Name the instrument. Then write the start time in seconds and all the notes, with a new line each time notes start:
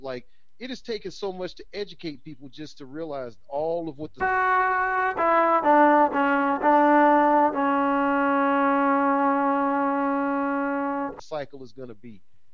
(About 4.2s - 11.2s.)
trombone
4.20 F#4
5.17 E4
5.63 D4
6.12 C#4
6.62 D4
7.53 C#4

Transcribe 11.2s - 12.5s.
cycle is going to be.